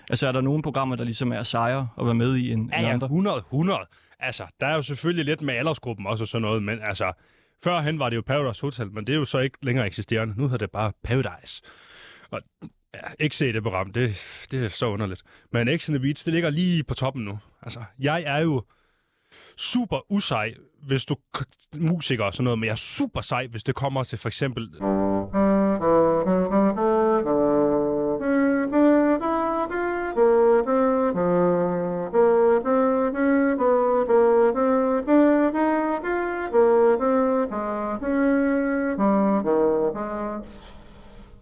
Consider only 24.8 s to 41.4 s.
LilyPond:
\new Staff \with { instrumentName = "bassoon" } { \time 4/4 \tempo 4 = 123 g,4 g4 e4 fis8 g8 | a4 d2 cis'4 | d'4 e'4 f'4 ais4 | c'4 f2 ais4 |
c'4 cis'4 b4 ais4 | c'4 d'4 dis'4 f'4 | ais4 c'4 gis4 cis'4~ | cis'4 g4 dis4 gis4 | }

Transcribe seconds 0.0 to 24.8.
Altså er der nogle programmer, der ligesom er sejre at være med i end, Ja, end ja, andre? 100, 100. Altså, der er jo selvfølgelig lidt med aldersgruppen også og sådan noget, men altså, førhen var det jo Paradise Hotel, men det er jo så ikke længere eksisterende. Nu hedder det bare Paradise. Og ja, ikke se det program, det, det er så underligt. Men X on the Beach, det ligger lige på toppen nu. Altså, jeg er jo super usej, hvis du musiker og sådan noget, men jeg er super sej, hvis det kommer til for eksempel